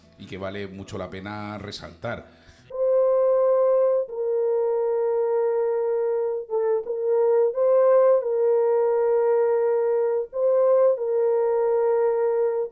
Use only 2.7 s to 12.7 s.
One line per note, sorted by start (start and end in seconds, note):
2.70 4.08 C5
4.08 6.49 A#4
6.49 6.83 A4
6.85 7.53 A#4
7.53 8.21 C5
8.21 10.28 A#4
10.32 10.97 C5
10.97 12.70 A#4